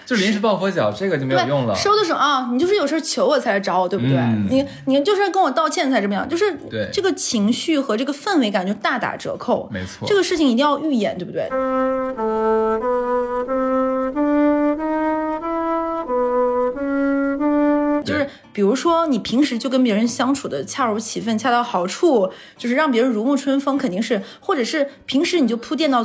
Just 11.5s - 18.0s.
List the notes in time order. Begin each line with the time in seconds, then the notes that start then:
11.50 C4
12.16 A3
12.79 B3
13.47 C4
14.14 D4
14.76 D#4
15.40 E4
16.06 B3
16.74 C#4
17.38 D4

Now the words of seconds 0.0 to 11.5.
就临时抱佛脚，这个就没有用了。收的时候啊，你就是有事求我才来找我，对不对？你你就是跟我道歉才这么样，就是这个情绪和这个氛围感就大打折扣。没错，这个事情一定要预演，对不对？